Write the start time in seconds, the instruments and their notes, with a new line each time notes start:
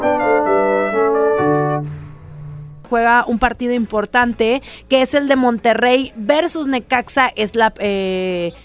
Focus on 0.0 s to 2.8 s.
0.00 tuba B3, trombone D4, horn D5, trumpet G5
0.19 tuba A3, horn C5, trumpet F5
0.45 tuba G3, horn B4, trumpet E5
0.91 tuba A3, trombone C#4, horn A4
1.13 trumpet D5
1.37 tuba D3, trombone F#4